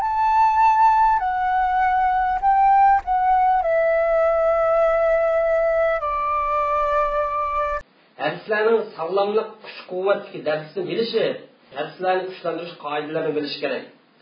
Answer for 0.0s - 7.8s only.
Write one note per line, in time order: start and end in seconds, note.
0.00 1.18 A5
1.18 2.38 F#5
2.41 3.01 G5
3.04 3.62 F#5
3.62 6.00 E5
6.00 7.80 D5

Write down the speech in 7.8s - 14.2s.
hadislarning sog'lomlik kuch quvvatdagi darsini bilishi hadislarni kuchlantirish qoidalarini bilishi kerak.